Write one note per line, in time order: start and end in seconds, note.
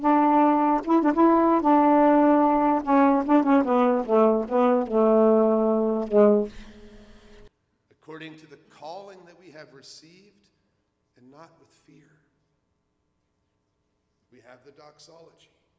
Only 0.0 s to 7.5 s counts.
0.00 0.81 D4
0.84 1.03 E4
1.03 1.13 D4
1.13 1.61 E4
1.61 2.82 D4
2.83 3.23 C#4
3.25 3.43 D4
3.43 3.63 C#4
3.64 4.04 B3
4.05 4.45 A3
4.48 4.87 B3
4.87 6.07 A3
6.07 6.48 G#3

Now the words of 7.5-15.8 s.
according to the calling that we have received and not with fear. We have the doxology.